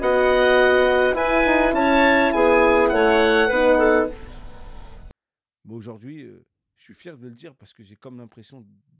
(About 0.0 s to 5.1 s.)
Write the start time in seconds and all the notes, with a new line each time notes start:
0.00 B3 F#4 D#5 F#5
1.13 E4 B4 G#5
1.45 D#4
1.72 C#4 C#5 A5
2.32 B3 G#4 G#5
2.89 A3 C#5 F#5
3.47 B3 D#4 B4
3.77 A4